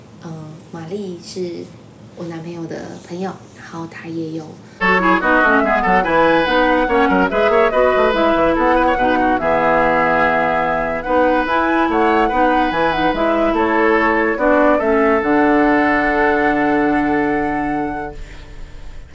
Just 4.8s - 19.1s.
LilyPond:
<<
  \new Staff \with { instrumentName = "flute" } { \time 4/4 \tempo 4 = 144 cis''4 dis''4 e''8 fis''8 gis''4 | fis''2 e''4 dis''4 | e''4 fis''2 e''4~ | e''2. fis''4 |
gis''4 fis''2 gis''8 fis''8 | e''4 cis''2 d''4 | e''4 fis''2.~ | fis''1 | }
  \new Staff \with { instrumentName = "oboe" } { \time 4/4 a'8 gis'8 fis'4 gis'8 a'8 b'4~ | b'4 cis''8 ais'8 b'8 cis''8 b'4~ | b'4 a'8 b'16 cis''16 b'8 fis'8 gis'4~ | gis'2. b'4~ |
b'4 cis''4 b'2~ | b'4 a'2 fis'4 | a'1~ | a'1 | }
  \new Staff \with { instrumentName = "clarinet" } { \time 4/4 fis'8 e'8 dis'8 cis'8 b4 e'4 | dis'4 cis'4 gis'4 fis'4 | e'2 dis'4 b4~ | b2. dis'4 |
e'2 dis'4 e'8 dis'8 | e'2. d'4 | cis'4 d'2.~ | d'1 | }
  \new Staff \with { instrumentName = "bassoon" } { \time 4/4 fis4 b8 a8 gis8 fis8 e4 | b4 ais8 fis8 gis8 ais8 b8 a8 | gis8 e8 b4 b,4 e4~ | e2. b4 |
e'4 a4 b4 e4 | gis4 a2 b4 | a4 d2.~ | d1 | }
>>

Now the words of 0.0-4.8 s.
呃，玛丽是我男朋友的朋友，然后他也有